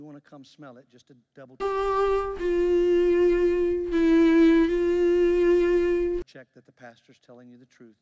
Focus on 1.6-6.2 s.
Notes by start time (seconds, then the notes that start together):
1.60 G4
2.39 F4
3.91 E4
4.68 F4